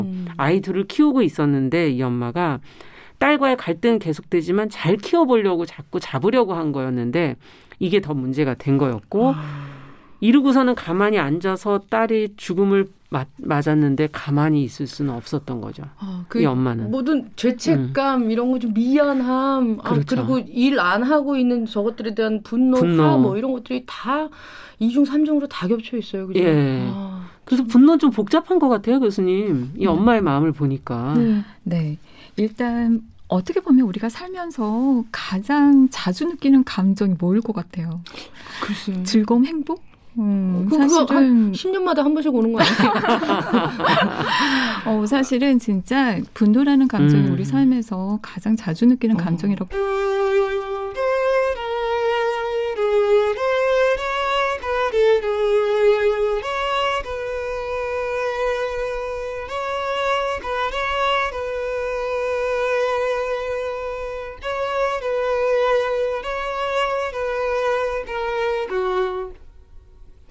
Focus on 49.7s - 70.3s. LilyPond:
\new Staff \with { instrumentName = "violin" } { \time 4/4 \tempo 4 = 98 g'2 c''4 ais'4~ | ais'4 gis'4 c''4 cis''4 | b'8 a'8 gis'2 cis''4 | b'1 |
cis''4. b'8 cis''4 b'4~ | b'1 | cis''4 b'2 cis''4~ | cis''8 b'4. ais'4 fis'4 | }